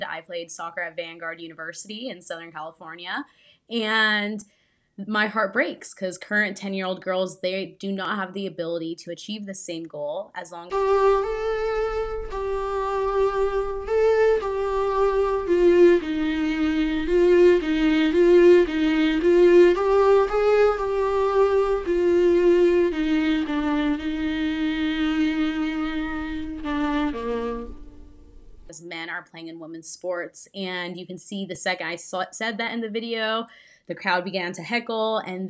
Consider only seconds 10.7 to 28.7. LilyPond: \new Staff \with { instrumentName = "viola" } { \time 4/4 \tempo 4 = 113 g'4 a'2 g'4~ | g'2 a'4 g'4~ | g'4 f'4 dis'2 | f'4 dis'4 f'4 dis'4 |
f'4 g'4 gis'4 g'4~ | g'4 f'2 dis'4 | d'4 dis'2.~ | dis'2 d'4 ais4 | }